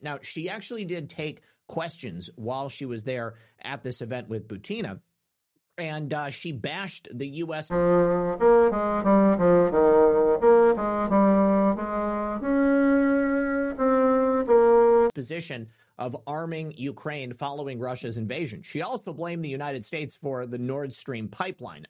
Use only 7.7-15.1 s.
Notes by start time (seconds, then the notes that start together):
7.70 F3
8.39 A#3
8.71 G#3
9.03 G3
9.38 F3
9.70 D#3
10.40 A#3
10.76 G#3
11.09 G3
11.75 G#3
12.40 C#4
13.77 C4
14.46 A#3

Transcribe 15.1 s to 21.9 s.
position of arming Ukraine following Russia's invasion. She also blamed the United States for the Nord Stream pipeline.